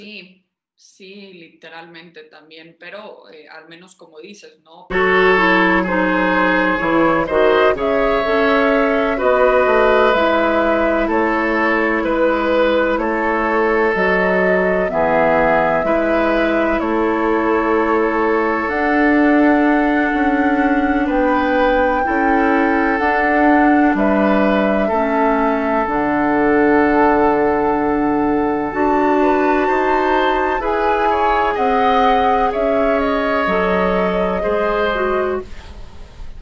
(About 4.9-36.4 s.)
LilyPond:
<<
  \new Staff \with { instrumentName = "flute" } { \time 4/4 \tempo 4 = 63 cis''4 c''4 cis''8 dis''8 e''4~ | e''8 dis''4 e''4 cis''4 b'8~ | b'8 cis''4 dis''4 e''4.~ | e''8 cis''2 fis''4.~ |
fis''4 g''2 fis''4 | e''2 fis''2~ | fis''4 a''2 gis''4 | fis''4 e''8 dis''2~ dis''8 | }
  \new Staff \with { instrumentName = "oboe" } { \time 4/4 a'4 gis'4. c''8 cis''4~ | cis''8 b'2 a'4 b'8~ | b'8 a'2 gis'4 b'8~ | b'8 a'2.~ a'8~ |
a'4 b'4 a'2 | b'4 a'2.~ | a'4. b'8 c''4 b'8 cis''8 | dis''4 cis''2 c''4 | }
  \new Staff \with { instrumentName = "clarinet" } { \time 4/4 fis'8 e'8 dis'4 e'8 fis'8 gis'8 a'8~ | a'8 fis'4 e'2~ e'8~ | e'4. fis'4 b4 e'8~ | e'2~ e'8 d'4.~ |
d'2 e'4 d'4~ | d'4 cis'4 d'2~ | d'4 fis'2 gis'4~ | gis'2 a'4 gis'8 fis'8 | }
  \new Staff \with { instrumentName = "bassoon" } { \time 4/4 fis2 e8 dis8 cis8 cis'8~ | cis'8 b8 a8 gis4 a4 gis8~ | gis8 a4 fis4 e4 gis8~ | gis8 a2 d'4. |
cis'4 b4 cis'4 d'4 | g4 a4 d2~ | d4 d'4 dis'4 e'4 | c'4 cis'4 fis4 gis4 | }
>>